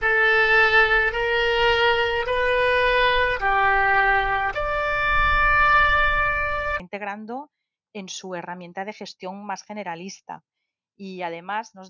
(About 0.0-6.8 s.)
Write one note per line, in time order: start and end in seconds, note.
0.01 1.12 A4
1.12 2.25 A#4
2.26 3.40 B4
3.40 4.53 G4
4.54 6.80 D5